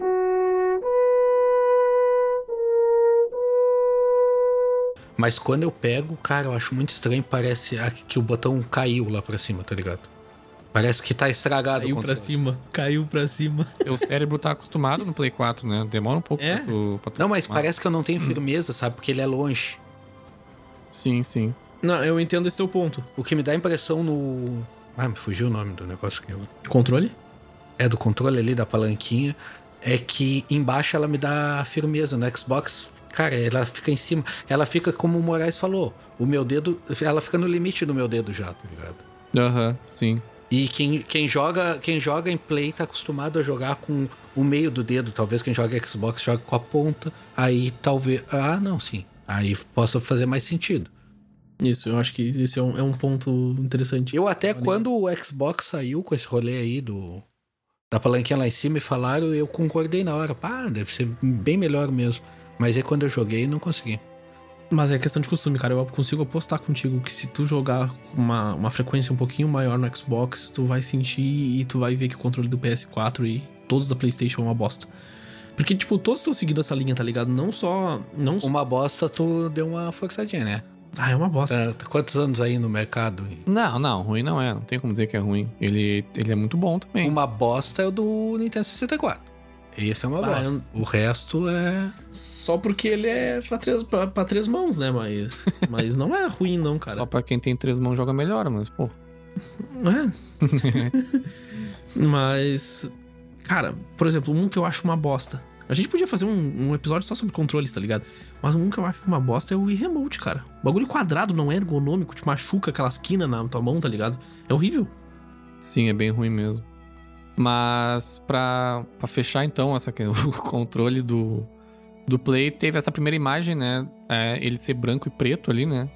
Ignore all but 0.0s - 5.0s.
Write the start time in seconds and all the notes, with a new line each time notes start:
0.00 F#4
0.82 B4
2.48 A#4
3.31 B4